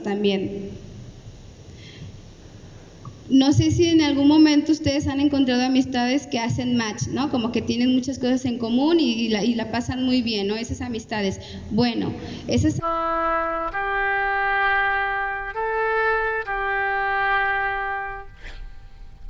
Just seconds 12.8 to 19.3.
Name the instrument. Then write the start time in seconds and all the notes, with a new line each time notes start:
oboe
12.80 E4
13.72 G4
15.54 A4
16.45 G4